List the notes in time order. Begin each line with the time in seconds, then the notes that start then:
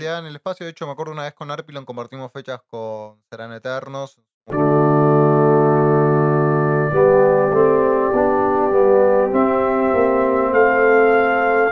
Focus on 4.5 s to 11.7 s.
4.50 D3 A3 F#4 D5
6.90 G3 B3 G4
7.50 A3 C4
8.12 B3 D4
8.70 G3 B3
9.30 C4 E5
9.93 A#3
10.51 A3 A4 F5